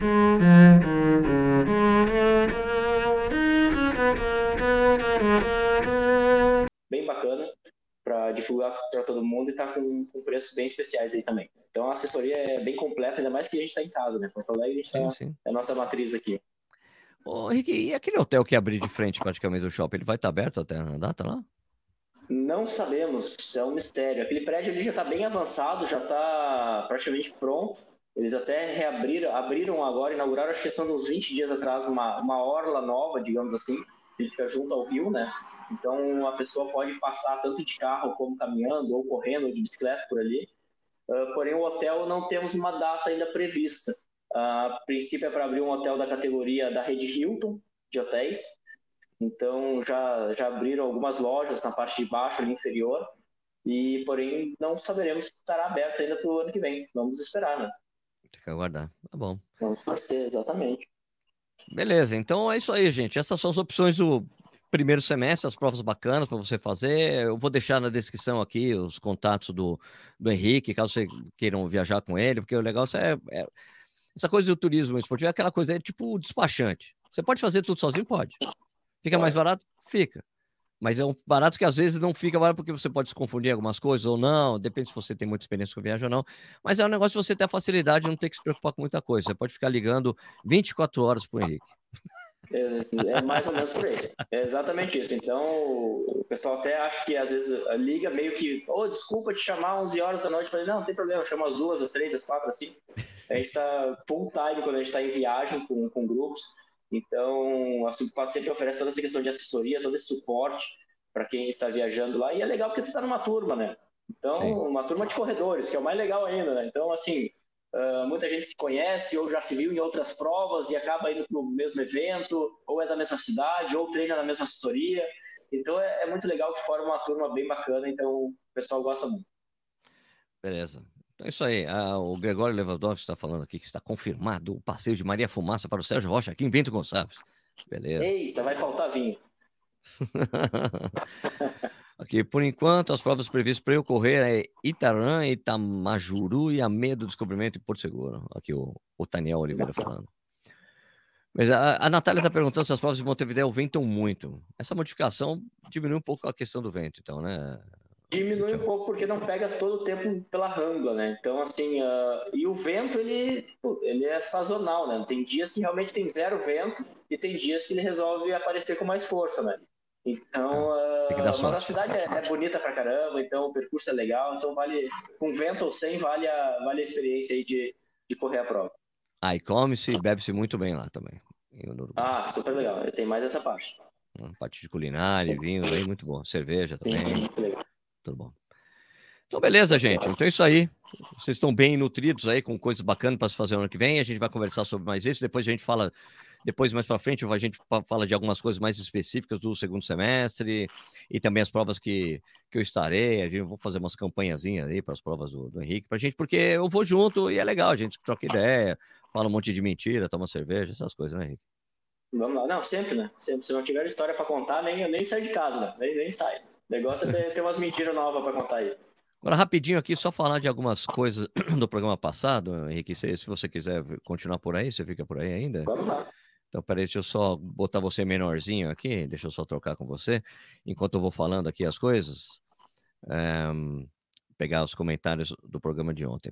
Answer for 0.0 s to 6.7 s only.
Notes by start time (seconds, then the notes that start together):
0.00 G#3
0.40 F3
0.83 D#3
1.26 C#3
1.66 G#3
2.07 A3
2.50 A#3
3.31 D#4
3.74 C#4
3.95 B3
4.16 A#3
4.59 B3
4.99 A#3
5.20 G#3
5.41 A#3
5.84 B3